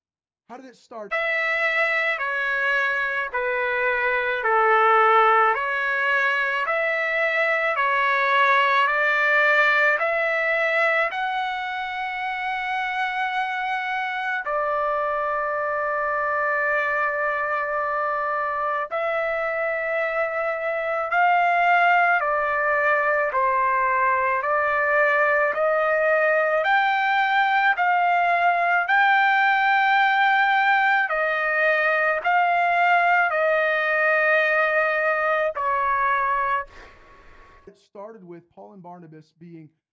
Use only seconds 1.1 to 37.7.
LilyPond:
\new Staff \with { instrumentName = "trumpet" } { \time 4/4 \tempo 4 = 54 e''4 cis''4 b'4 a'4 | cis''4 e''4 cis''4 d''4 | e''4 fis''2. | d''1 |
e''2 f''4 d''4 | c''4 d''4 dis''4 g''4 | f''4 g''2 dis''4 | f''4 dis''2 cis''4 | }